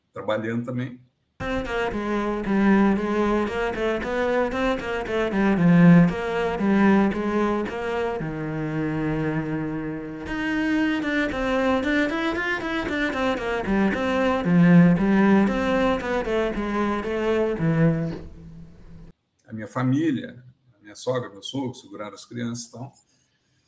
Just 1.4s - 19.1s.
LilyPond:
\new Staff \with { instrumentName = "cello" } { \time 4/4 \tempo 4 = 115 c'8 ais8 gis4 g4 gis4 | ais8 a8 b4 c'8 ais8 a8 g8 | f4 ais4 g4 gis4 | ais4 dis2.~ |
dis4 dis'4. d'8 c'4 | d'8 e'8 f'8 e'8 d'8 c'8 ais8 g8 | c'4 f4 g4 c'4 | b8 a8 gis4 a4 e4 | }